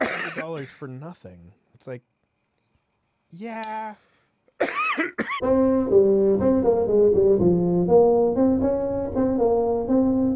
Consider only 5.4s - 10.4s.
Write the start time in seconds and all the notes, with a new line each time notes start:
5.41 C4
5.90 G3
6.40 C4
6.64 A#3
6.87 G#3
7.14 G3
7.39 F3
7.88 A#3
8.35 C4
8.61 C#4
9.15 C4
9.38 A#3
9.87 C4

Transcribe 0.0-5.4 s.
hundred dollars for nothing. It's like, yeah.